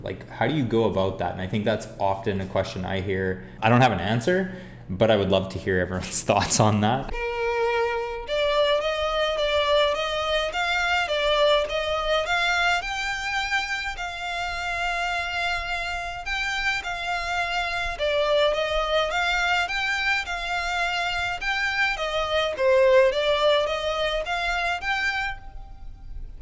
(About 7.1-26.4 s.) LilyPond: \new Staff \with { instrumentName = "violin" } { \time 4/4 \tempo 4 = 105 ais'2 d''4 dis''4 | d''4 dis''4 f''4 d''4 | dis''4 f''4 g''2 | f''1 |
g''4 f''2 d''4 | dis''4 f''4 g''4 f''4~ | f''4 g''4 dis''4 c''4 | d''4 dis''4 f''4 g''4 | }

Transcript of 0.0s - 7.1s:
Like, how do you go about that? And I think that's often a question I hear. I don't have an answer, but I would love to hear everyone's thoughts on that.